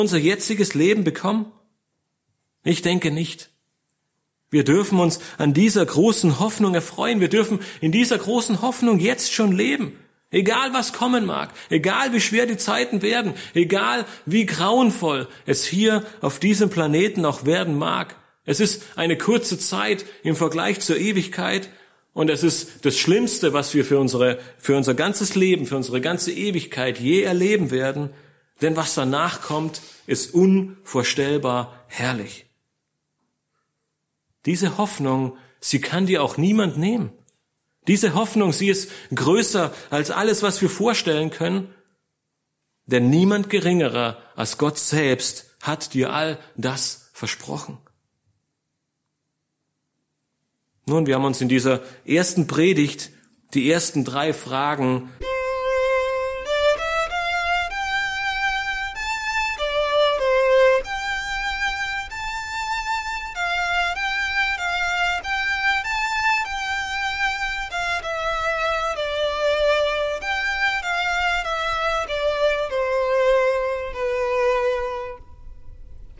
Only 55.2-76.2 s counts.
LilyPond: \new Staff \with { instrumentName = "violin" } { \time 4/4 \tempo 4 = 96 c''2 d''8 e''8 f''4 | g''2 a''4 d''4 | c''4 g''2 a''4~ | a''4 f''4 g''4 f''4 |
g''4 a''4 g''2 | f''8 e''4. d''2 | g''4 f''4 e''4 d''4 | c''2 b'2 | }